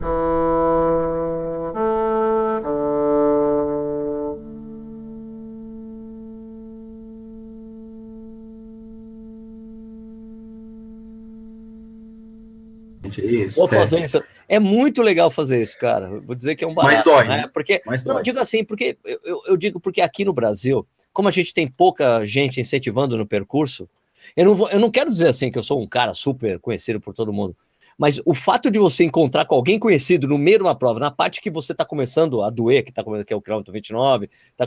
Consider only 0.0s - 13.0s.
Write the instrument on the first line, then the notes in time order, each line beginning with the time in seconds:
bassoon
0.01 E3
1.74 A3
2.62 D3
4.34 A3